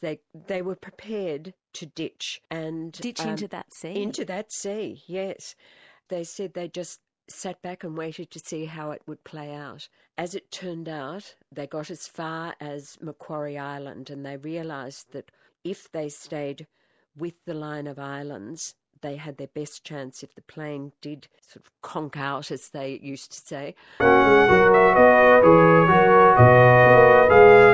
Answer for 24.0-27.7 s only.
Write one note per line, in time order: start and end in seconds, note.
24.00 24.24 A#3
24.00 24.48 C#4
24.00 24.26 F#4
24.00 24.70 F#5
24.24 24.47 G#3
24.24 24.48 G#4
24.48 24.96 F#3
24.48 25.42 F#4
24.48 24.92 A#4
24.72 24.94 E5
24.92 25.42 B3
24.92 25.86 B4
24.92 25.41 D#5
25.42 25.89 E3
25.42 25.88 G#4
25.42 26.36 C#5
25.88 26.36 F#3
25.88 27.28 F#4
25.88 26.35 A#4
26.35 26.83 B2
26.35 27.73 B4
26.35 27.29 D#5
26.83 26.94 B3
26.94 27.29 A#3
27.28 27.73 G#3
27.28 27.73 G#4
27.28 27.73 F5